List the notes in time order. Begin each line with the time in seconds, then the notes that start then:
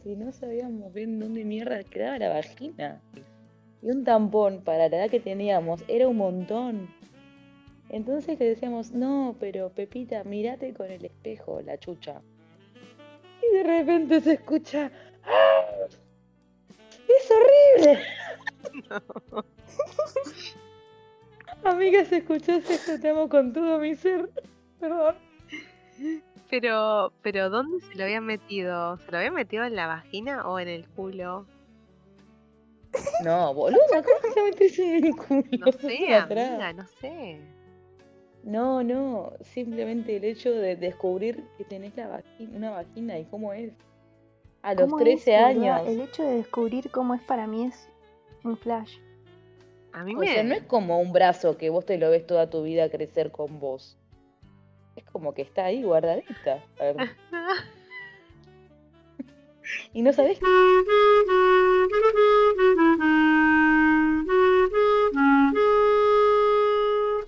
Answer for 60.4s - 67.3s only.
60.41 F#4
60.85 G#4
61.25 F#4
61.90 G#4
62.01 A4
62.13 G#4
62.55 F#4
62.75 E4
62.97 D#4
64.25 F#4
64.70 G#4
65.11 C#4
65.52 G#4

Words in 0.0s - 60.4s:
y no sabíamos bien dónde mierda quedaba la vagina. Y un tampón para la edad que teníamos era un montón. Entonces le decíamos, no, pero Pepita, mírate con el espejo, la chucha. Y de repente se escucha, ¡Ah! ¡Es horrible! Amiga, si escuchás esto, te amo con todo mi ser. Perdón. Pero, pero ¿dónde se lo había metido? ¿Se lo había metido en la vagina o en el culo? No, boluda, ¿cómo se metes en el culo? No sé, amiga, no sé. No, no, simplemente el hecho de descubrir que tenés la vagina, una vagina y cómo es. A los ¿Cómo 13 es, boluda? años. El hecho de descubrir cómo es para mí es un flash. A mí O me... sea, no es como un brazo que vos te lo ves toda tu vida crecer con vos. Es como que está ahí guardadita. A ver, Y no sabés